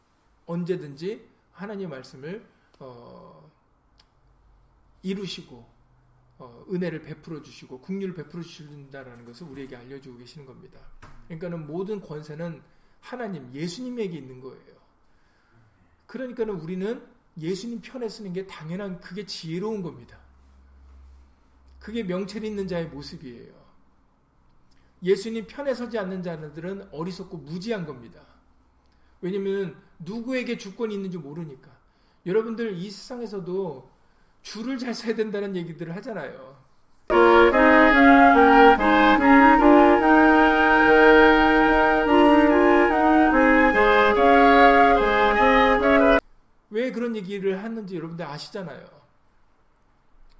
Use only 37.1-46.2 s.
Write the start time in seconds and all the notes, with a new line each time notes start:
37.10 A#3 F4 A#4 C#5
37.50 C4 D#4 G#4 D#5
37.91 C#4 F5
38.33 A#3 A#4 G5
38.76 G#3 D#4 C5 G#5
39.16 C#4 G#4 A#5
39.40 D#4
39.57 D4 F4 A#4 G#5
39.98 D#4 G5
40.85 D#3
41.66 D#4
42.05 D4 F4 A#5
42.27 D#4
42.49 F4 G#5
42.88 D#4 F#5
43.31 C4 G#4 G#5
43.72 G#3 G#4 C5
44.15 C#4 C#5 F5
44.95 G#3 C5 G#5
45.34 C4 D#5
45.78 C#4 C#5 E5
45.99 B4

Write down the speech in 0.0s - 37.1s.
언제든지 하나님의 말씀을 어, 이루시고 어, 은혜를 베풀어 주시고 국률을 베풀어 주신다라는 것을 우리에게 알려주고 계시는 겁니다. 그러니까는 모든 권세는 하나님, 예수님에게 있는 거예요. 그러니까는 우리는 예수님 편에 쓰는 게 당연한 그게 지혜로운 겁니다. 그게 명철 있는 자의 모습이에요. 예수님 편에 서지 않는 자들은 어리석고 무지한 겁니다. 왜냐면 누구에게 주권이 있는지 모르니까. 여러분들 이 세상에서도 줄을 잘 서야 된다는 얘기들을 하잖아요.